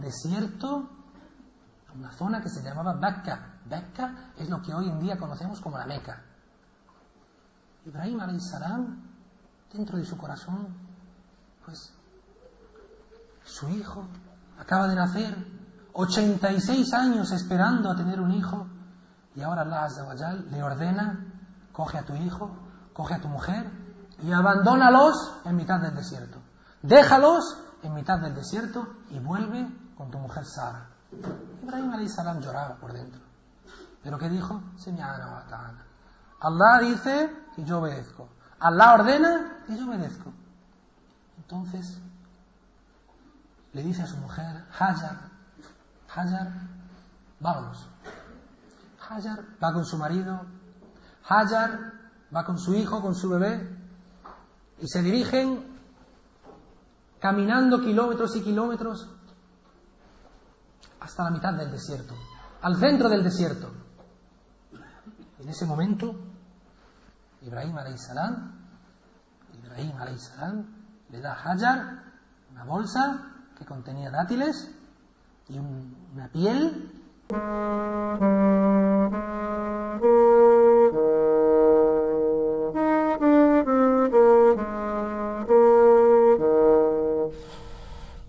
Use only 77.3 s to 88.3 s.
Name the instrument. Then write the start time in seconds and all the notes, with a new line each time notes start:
bassoon
77.30 G#3
78.18 G3
79.11 G#3
80.00 A#3
80.91 D#3
82.73 D#4
83.19 D4
83.64 C4
84.11 A#3
84.55 G#3
85.47 A#3
86.37 D#3